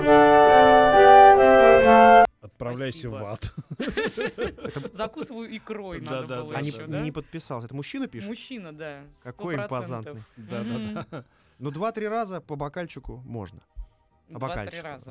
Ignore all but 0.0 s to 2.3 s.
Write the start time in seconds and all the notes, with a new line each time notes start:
0.00 D4 A4 D5 F#5
0.48 C4
0.91 B3 G4 G5
1.36 C4 C5 E5
1.58 A#3
1.81 A3 A4 F5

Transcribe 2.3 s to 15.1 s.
Отправляйся Спасибо. в ад. Закусываю икрой, Да, надо да, было да, не, еще, да? не подписался. Это мужчина пишет? Мужчина, да. Какой 100%. импозантный. Да, да, да. Ну, два-три раза по бокальчику можно. По Два-три бокальчику. раза.